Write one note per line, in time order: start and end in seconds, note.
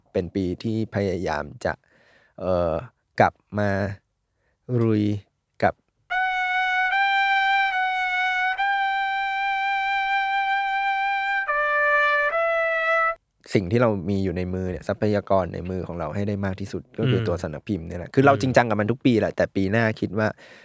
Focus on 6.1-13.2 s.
6.10 6.91 F#5
6.91 7.72 G5
7.72 8.55 F#5
8.57 11.47 G5
11.47 12.30 D5
12.31 13.14 E5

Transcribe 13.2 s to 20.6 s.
สิ่งที่เรามีอยู่ในมือเนี่ยทรัพยากรในมือของเราให้ได้มากที่สุดก็คือตัวสำนักพิมพ์เนี่ยแหละคือเราจริงจังกับมันทุกปีแหละแต่ปีหน้าคิดว่า